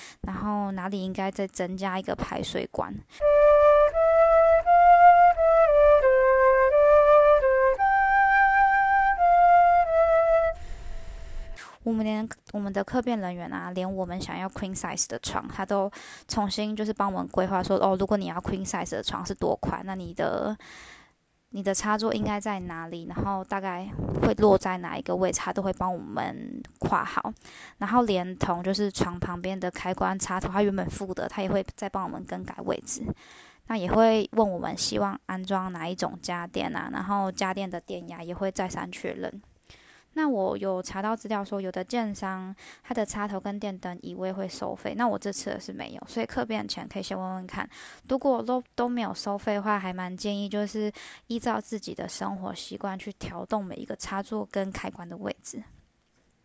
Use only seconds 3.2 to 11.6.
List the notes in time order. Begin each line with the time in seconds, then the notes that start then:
3.20 D5
3.92 E5
4.64 F5
5.35 E5
5.66 D5
6.01 C5
6.70 D5
7.41 C5
7.77 G5
9.17 F5
9.84 E5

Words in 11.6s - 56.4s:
我们连我们的客变人员啊，连我们想要 queen size 的床，他都 重新就是帮我们规划说，哦，如果你要 queen size 的床是多宽，那你的。你的插座应该在哪里？然后大概会落在哪一个位置？他都会帮我们跨好，然后连同就是床旁边的开关插头，他原本附的，他也会再帮我们更改位置。那也会问我们希望安装哪一种家电啊？然后家电的电压也会再三确认。那我有查到资料说，有的建商它的插头跟电灯移位会收费，那我这次的是没有，所以客变前可以先问问看。如果都都没有收费的话，还蛮建议就是依照自己的生活习惯去调动每一个插座跟开关的位置。